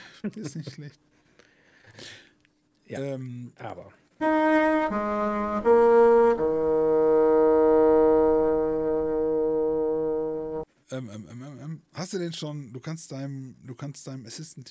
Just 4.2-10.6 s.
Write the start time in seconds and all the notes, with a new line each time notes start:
4.20 D#4
4.89 G#3
5.64 A#3
6.36 D#3